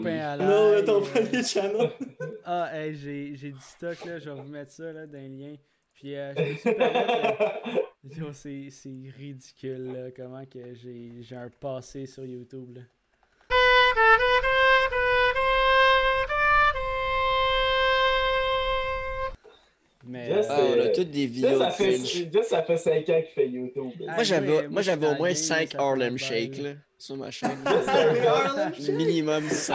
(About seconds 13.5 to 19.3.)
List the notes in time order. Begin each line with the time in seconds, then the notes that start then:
13.50 B4
13.95 A4
14.18 B4
14.42 C5
14.91 B4
15.34 C5
16.28 D5
16.73 C5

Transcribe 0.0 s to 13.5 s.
pain à Non, ton euh, premier channel. Ah, hey, j'ai, j'ai du stock, là. Je vais vous mettre ça, là, dans les liens. Puis, euh, je me suis permis de- Yo, c'est, c'est ridicule, là, comment que j'ai, j'ai un passé sur YouTube, là.